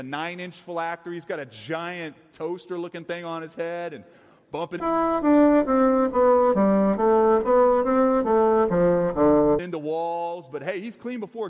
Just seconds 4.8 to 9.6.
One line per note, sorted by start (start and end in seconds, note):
4.80 5.22 E4
5.22 5.65 D4
5.65 6.09 C4
6.12 6.54 B3
6.54 6.96 G3
6.96 7.40 A3
7.44 7.84 B3
7.84 8.23 C4
8.23 8.67 A3
8.69 9.13 F3
9.14 9.57 D3